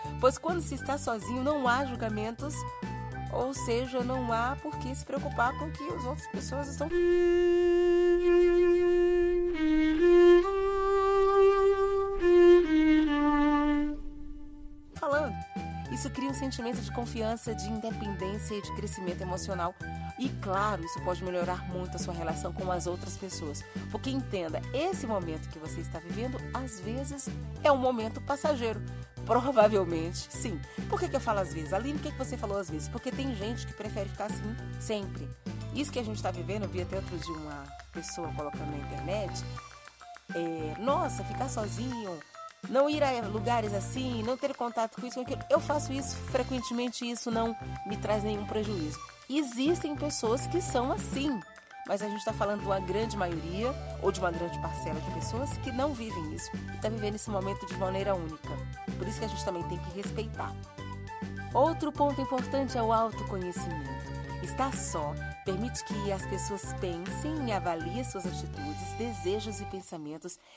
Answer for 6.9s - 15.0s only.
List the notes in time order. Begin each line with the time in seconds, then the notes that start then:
6.90 F4
9.54 D#4
9.99 F4
10.42 G4
12.21 F4
12.64 D#4
13.06 D4